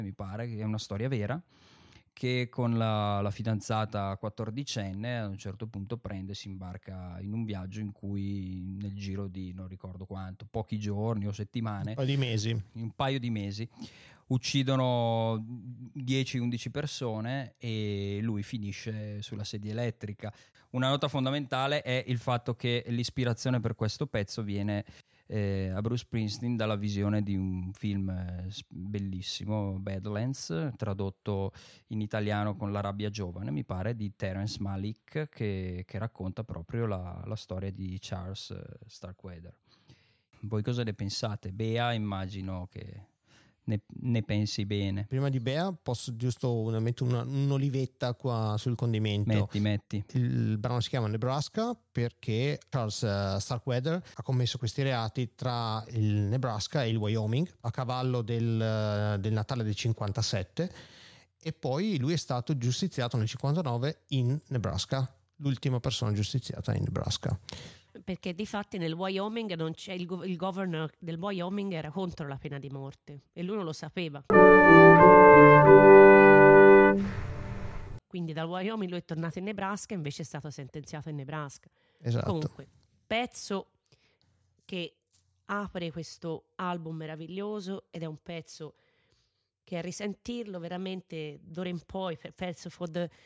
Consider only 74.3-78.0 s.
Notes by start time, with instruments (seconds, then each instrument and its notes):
74.30 tuba F#3, trombone D4, horn A4, trumpet D5
74.64 tuba E3, horn G4
74.98 tuba F#3, horn A4, trumpet C5
75.32 tuba D3
75.62 tuba G3, horn G4, trumpet B4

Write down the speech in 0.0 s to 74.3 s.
mi pare, che è una storia vera, che con la, la fidanzata quattordicenne a un certo punto prende e si imbarca in un viaggio in cui nel giro di non ricordo quanto, pochi giorni o settimane, un paio di mesi, un paio di mesi uccidono 10-11 persone e lui finisce sulla sedia elettrica. Una nota fondamentale è il fatto che l'ispirazione per questo pezzo viene eh, a Bruce Springsteen dalla visione di un film eh, bellissimo, Badlands, tradotto in italiano con La rabbia giovane, mi pare, di Terence Malik, che, che racconta proprio la, la, storia di Charles eh, Starkweather. Voi cosa ne pensate? Bea immagino che ne, ne, pensi bene. Prima di Bea posso giusto mettere una, un'olivetta qua sul condimento. Metti, metti. Il brano si chiama Nebraska perché Charles uh, Starkweather ha commesso questi reati tra il Nebraska e il Wyoming a cavallo del, uh, del Natale del 57 e poi lui è stato giustiziato nel 59 in Nebraska, l'ultima persona giustiziata in Nebraska perché di fatti nel Wyoming non c'è il, il, governor del Wyoming era contro la pena di morte e lui non lo sapeva.